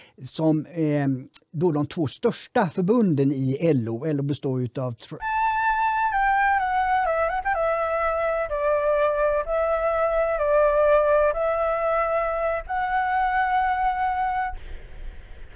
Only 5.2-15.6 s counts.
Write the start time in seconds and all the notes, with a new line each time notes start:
5.20 A5
6.12 G5
6.59 F#5
7.06 E5
7.29 F#5
7.44 G5
7.54 E5
8.49 D5
9.45 E5
10.38 D5
11.33 E5
12.66 F#5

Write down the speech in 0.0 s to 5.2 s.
som eh, då de två största förbunden i LO, LO består av